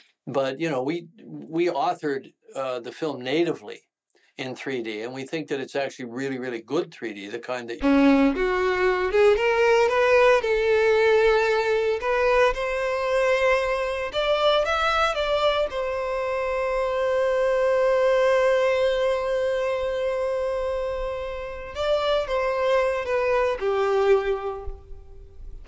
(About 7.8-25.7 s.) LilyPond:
\new Staff \with { instrumentName = "violin" } { \time 4/4 \tempo 4 = 114 cis'4 fis'4. gis'8 ais'4 | b'4 a'2. | b'4 c''2. | d''4 e''4 d''4 c''4~ |
c''1~ | c''1~ | c''2~ c''8 d''4 c''8~ | c''4 b'4 g'2 | }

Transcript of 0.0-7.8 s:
But you know, we we authored uh, the film natively in 3D, and we think that it's actually really, really good 3D, the kind that